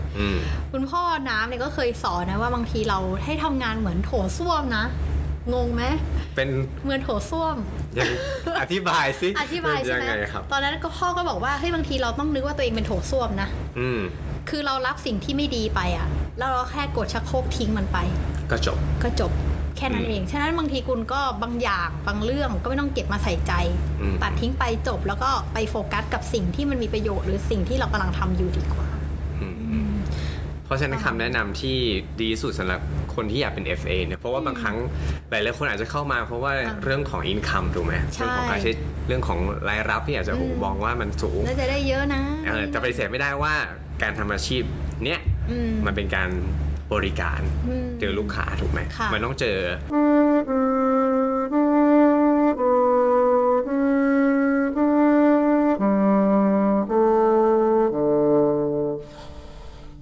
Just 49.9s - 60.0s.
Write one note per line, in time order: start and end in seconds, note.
49.90 50.44 D4
50.46 51.49 C4
51.49 52.55 D4
52.55 53.63 B3
53.64 54.71 C#4
54.74 55.78 D4
55.78 56.85 G3
56.87 57.90 A3
57.90 58.97 D3